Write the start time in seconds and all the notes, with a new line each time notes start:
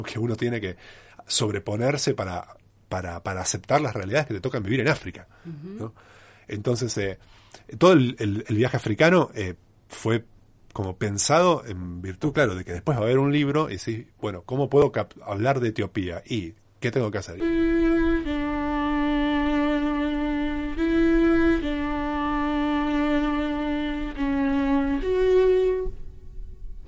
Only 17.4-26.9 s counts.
17.40 E4
18.25 D4
20.77 E4
21.61 D4
24.16 C#4
25.02 F#4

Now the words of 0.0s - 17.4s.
que uno tiene que sobreponerse para, para, para aceptar las realidades que te tocan vivir en África, ¿no? Entonces, eh, todo el, el- el viaje africano eh, fue como pensado en virtud, claro, de que después va a haber un libro y decís, bueno, ¿cómo puedo hablar de Etiopía? Y ¿qué tengo que hacer?